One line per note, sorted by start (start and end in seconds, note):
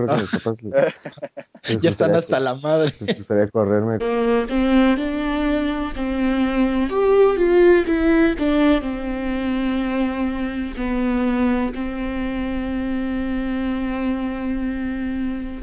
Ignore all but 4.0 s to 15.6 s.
4.00 4.46 A#3
4.49 4.97 C4
4.97 5.94 D4
5.95 6.89 C4
6.89 7.36 G4
7.36 7.84 F4
7.86 8.35 E4
8.39 8.81 D4
8.81 10.74 C4
10.76 11.73 B3
11.74 15.61 C4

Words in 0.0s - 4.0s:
creo que mis papás. les- les Ya están hasta que- la madre. Les gustaría correrme